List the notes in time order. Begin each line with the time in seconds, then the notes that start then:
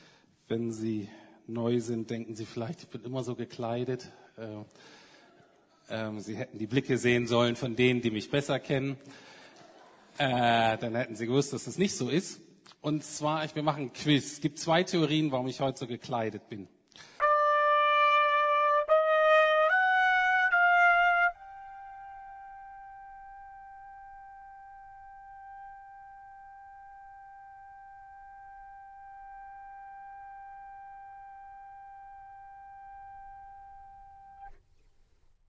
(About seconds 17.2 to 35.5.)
17.20 D5
18.88 D#5
19.69 F#5
20.51 F5
21.32 G5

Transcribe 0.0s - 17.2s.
Wenn Sie neu sind, denken Sie vielleicht, ich bin immer so gekleidet. Äh, äh, Sie hätten die Blicke sehen sollen von denen, die mich besser kennen. Äh, dann hätten Sie gewusst, dass das nicht so ist. Und zwar, ich, wir machen ein Quiz. Es gibt zwei Theorien, warum ich heute so gekleidet bin.